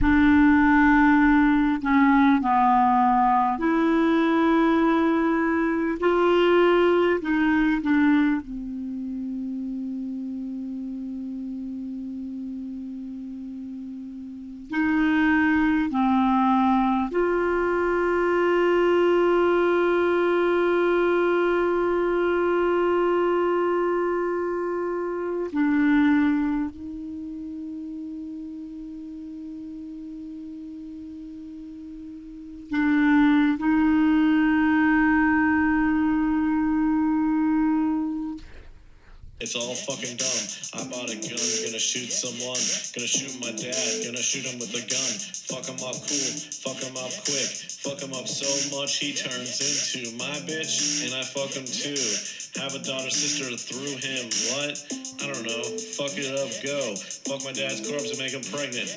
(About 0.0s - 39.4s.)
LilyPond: \new Staff \with { instrumentName = "clarinet" } { \time 4/4 \tempo 4 = 50 d'4. cis'8 b4 e'4~ | e'4 f'4 dis'8 d'8 c'4~ | c'1~ | c'16 dis'4 c'4 f'4.~ f'16~ |
f'1~ | f'4~ f'16 d'4 dis'4.~ dis'16~ | dis'2.~ dis'16 d'8. | dis'1 | }